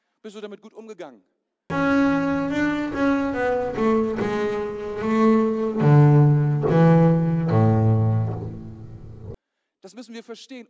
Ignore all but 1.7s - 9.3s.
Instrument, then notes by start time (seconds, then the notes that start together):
double bass
1.70 C#4
2.50 D4
2.93 C#4
3.33 B3
3.76 A3
4.19 G#3
5.01 A3
5.80 D3
6.69 E3
7.50 A2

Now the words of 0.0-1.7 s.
Bist du damit gut umgegangen?